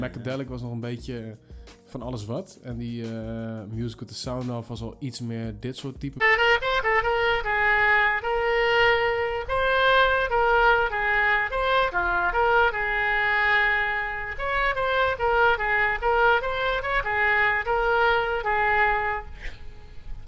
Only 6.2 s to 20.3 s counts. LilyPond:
\new Staff \with { instrumentName = "oboe" } { \time 4/4 \tempo 4 = 147 a'8 ais'8 c''8 a'8 ais'4 gis'4~ | gis'4 ais'2. | c''2 ais'4. gis'8~ | gis'4 c''4 f'4 ais'4 |
gis'1 | cis''4 c''4 ais'4 gis'4 | ais'4 c''4 cis''8 gis'4. | ais'2 gis'2 | }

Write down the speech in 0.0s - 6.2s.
Macadelic was nog een beetje van alles wat. En die eh Music with the Sound of was al iets meer dit soort type